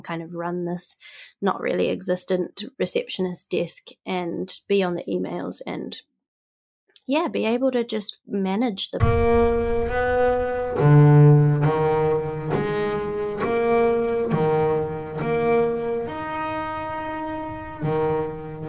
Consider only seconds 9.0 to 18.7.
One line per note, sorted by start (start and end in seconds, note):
9.00 9.88 A#3
9.88 10.76 B3
10.79 11.64 D3
11.64 12.52 D#3
12.53 13.42 G#3
13.43 14.31 A#3
14.31 15.20 D#3
15.21 16.07 A#3
16.07 17.82 D#4
17.82 18.69 D#3